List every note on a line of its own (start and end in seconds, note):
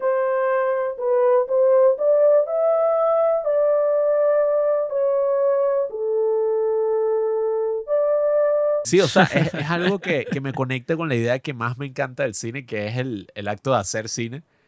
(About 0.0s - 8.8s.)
0.00 0.97 C5
0.97 1.47 B4
1.48 1.97 C5
1.98 2.46 D5
2.46 3.44 E5
3.44 4.90 D5
4.90 5.88 C#5
5.90 7.86 A4
7.86 8.85 D5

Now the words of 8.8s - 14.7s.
Sí, o sea, es, es algo que, que me conecta con la idea que más me encanta del cine, que es el, el acto de hacer cine